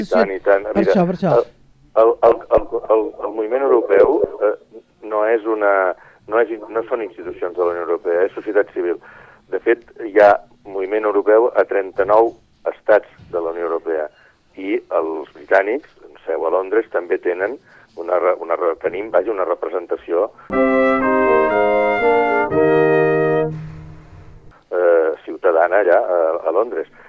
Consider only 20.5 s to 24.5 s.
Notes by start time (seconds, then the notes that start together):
20.50 C4 G4 C5 E5
21.01 D#4 G4 C5
21.26 A#3
21.49 G#3 C5 F5
21.99 A#3 D4 A#4
22.26 G#4
22.47 D#3 A#3 G4 D#5